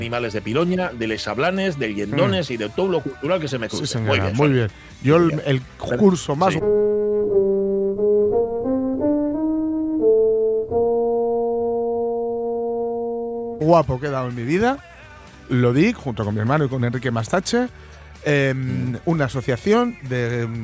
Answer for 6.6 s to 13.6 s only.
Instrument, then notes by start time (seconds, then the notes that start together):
tuba
6.60 G#3
7.29 G3
7.96 G#3
8.31 A#3
8.64 C4
9.00 D4
9.33 D#4
9.99 A3
10.70 A#3